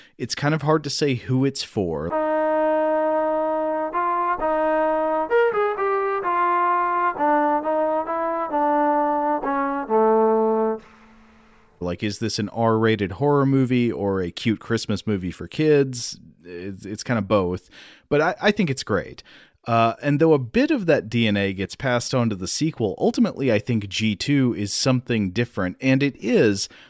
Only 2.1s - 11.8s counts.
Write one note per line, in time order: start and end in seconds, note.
2.10 3.92 D#4
3.92 4.38 F4
4.40 5.29 D#4
5.29 5.52 A#4
5.52 5.75 G#4
5.77 6.23 G4
6.23 7.14 F4
7.17 7.63 D4
7.63 8.05 D#4
8.05 8.50 E4
8.50 9.42 D4
9.43 9.87 C#4
9.87 10.79 A3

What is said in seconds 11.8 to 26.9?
Like, is this an R rated horror movie or a cute Christmas movie for kids? It's, it's kind of both. But I, I think it's great. Uh, and though a bit of that DNA gets passed on to the sequel, ultimately I think G2 is something different, and it is